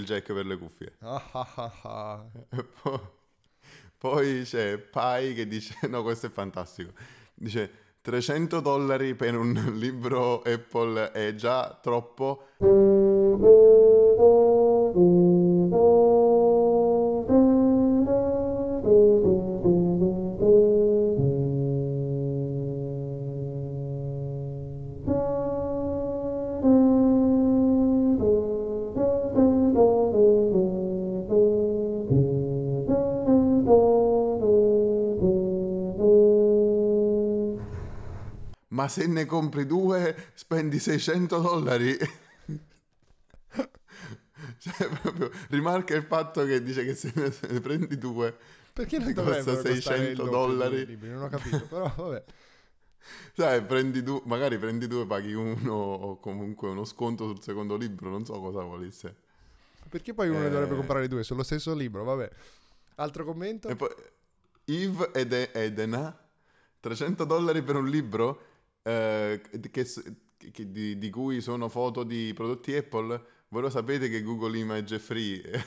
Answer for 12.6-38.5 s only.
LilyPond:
\new Staff \with { instrumentName = "tuba" } { \time 4/4 \tempo 4 = 77 g4 a4 ais4 f4 | ais2 c'4 cis'4 | gis8 fis8 f8 fis8 gis4 cis4~ | cis1 |
cis'2 c'2 | gis4 cis'8 c'8 ais8 gis8 fis4 | gis4 cis4 cis'8 c'8 ais4 | gis4 fis4 gis2 | }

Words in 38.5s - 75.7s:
ma se ne compri due spendi 600 dollari. cioè, proprio, rimarca il fatto che dice che se ne, prendi due Perché non costa dovrebbero 600 dollari. Libri, non ho capito, però vabbè. Sai, prendi due, magari prendi due, paghi uno o comunque uno sconto sul secondo libro, non so cosa volesse. Perché poi uno ne dovrebbe Eh. comprare due sullo stesso libro, vabbè. Altro commento? E poi Yves ed Edena, 300 dollari per un libro eh, che, che- di, di cui sono foto di prodotti Apple. Voi lo sapete che Google Image è free,